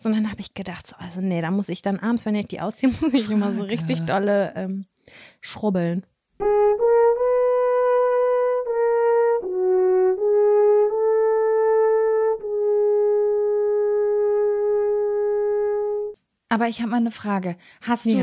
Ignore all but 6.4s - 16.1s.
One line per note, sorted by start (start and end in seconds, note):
6.40 6.77 G#4
6.78 7.16 A#4
7.16 8.66 B4
8.66 9.41 A#4
9.42 10.17 F#4
10.17 10.89 G#4
10.89 12.39 A4
12.40 16.14 G#4